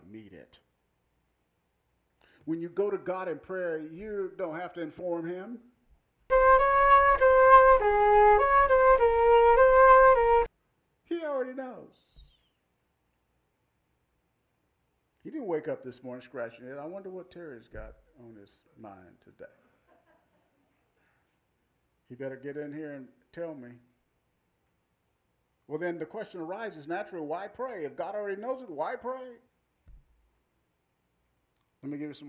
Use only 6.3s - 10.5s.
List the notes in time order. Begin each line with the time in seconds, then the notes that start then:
6.30 C5
6.58 C#5
7.19 C5
7.80 G#4
8.38 C#5
8.68 C5
8.98 A#4
9.56 C5
10.14 A#4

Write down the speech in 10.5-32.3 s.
He already knows. He didn't wake up this morning scratching it. I wonder what Terry's got on his mind today. He better get in here and tell me. Well, then the question arises naturally why pray? If God already knows it, why pray? Let me give you some